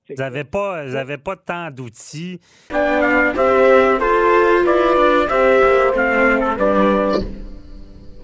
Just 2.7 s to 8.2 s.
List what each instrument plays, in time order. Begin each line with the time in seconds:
2.70 cello B3, viola D4, horn D5, trumpet G5
3.01 trumpet F5
3.35 cello C4, viola G4, horn C5, trumpet E5
3.98 viola F4, cello F4, horn A4, trumpet C5
4.63 cello E4, horn B4, trumpet D5
4.96 cello D4
5.28 cello C4, viola G4, horn C5, trumpet E5
5.63 cello A#3
5.92 cello A3, viola C4, trumpet F5
6.40 trumpet A4
6.56 cello G3, viola D4, horn B4, trumpet D5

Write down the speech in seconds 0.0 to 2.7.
Vous n'avez pas, vous pas tant d'outils